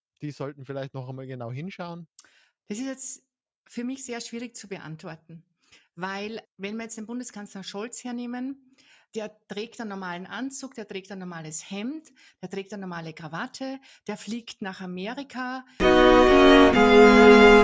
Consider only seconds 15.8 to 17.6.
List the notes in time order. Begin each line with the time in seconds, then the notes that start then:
15.80 B3 D#4 F#4 D#5
16.27 A#3 C#4
16.72 G#3 B3 G#4 F5